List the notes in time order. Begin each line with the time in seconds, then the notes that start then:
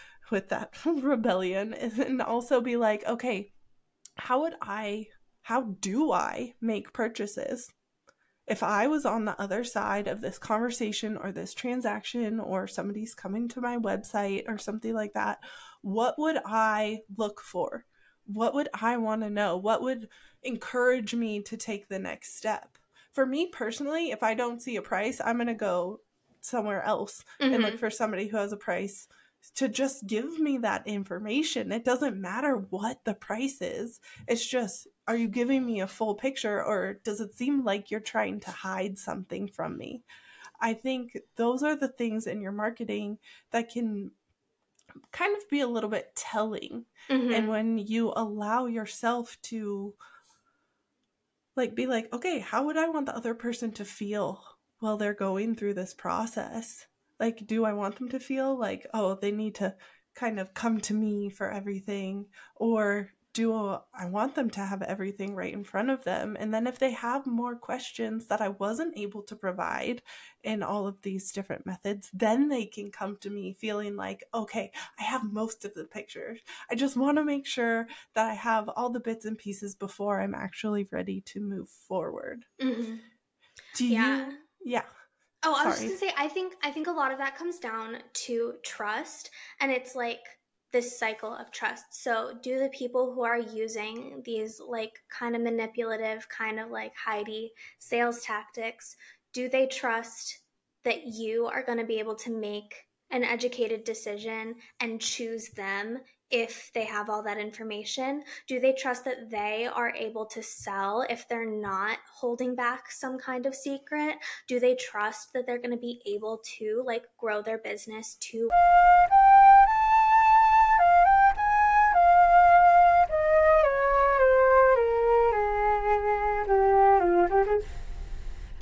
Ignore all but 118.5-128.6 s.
118.50 F5
119.09 G5
119.66 A5
120.78 F5
121.04 G5
121.36 G#5
121.93 F5
123.09 D#5
123.63 C#5
124.19 C5
124.75 A#4
125.32 G#4
126.47 G4
126.99 F4
127.30 G4
127.46 G#4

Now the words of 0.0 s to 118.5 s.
with that rebellion and also be like, okay, how would I, how do I make purchases? If I was on the other side of this conversation or this transaction or somebody's coming to my website or something like that, what would I look for? What would I want to know? What would encourage me to take the next step? For me personally, if I don't see a price, I'm going to go somewhere else and Mhm. look for somebody who has a price to just give me that information. It doesn't matter what the price is. It's just, are you giving me a full picture or does it seem like you're trying to hide something from me? I think those are the things in your marketing that can kind of be a little bit telling. Mhm. And when you allow yourself to like be like, okay, how would I want the other person to feel while they're going through this process? Like, do I want them to feel like, oh, they need to kind of come to me for everything? Or do I want them to have everything right in front of them? And then if they have more questions that I wasn't able to provide in all of these different methods, then they can come to me feeling like, okay, I have most of the pictures. I just want to make sure that I have all the bits and pieces before I'm actually ready to move forward. Mhm. Do Yeah. you? Yeah. Oh, I was Sorry. just gonna say, I think I think a lot of that comes down to trust, and it's like this cycle of trust. So, do the people who are using these like kind of manipulative, kind of like Heidi sales tactics, do they trust that you are going to be able to make an educated decision and choose them if they have all that information? Do they trust that they are able to sell if they're not holding back some kind of secret? do they trust that they're going to be able to like grow their business to